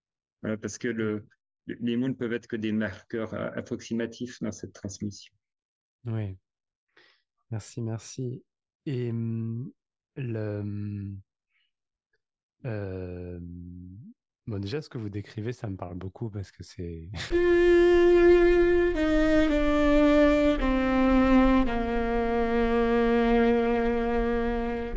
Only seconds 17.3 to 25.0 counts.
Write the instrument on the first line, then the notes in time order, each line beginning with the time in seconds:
viola
17.31 F4
18.94 D#4
19.49 D4
20.59 C4
21.66 A#3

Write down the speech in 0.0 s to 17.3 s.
Voilà, parce que le, les mots ne peuvent être que des marqueurs approximatifs dans cette transmission. Oui. Merci, merci. Et mmh, le, euh, Bon, déjà, ce que vous décrivez, ça me parle beaucoup parce que c'est,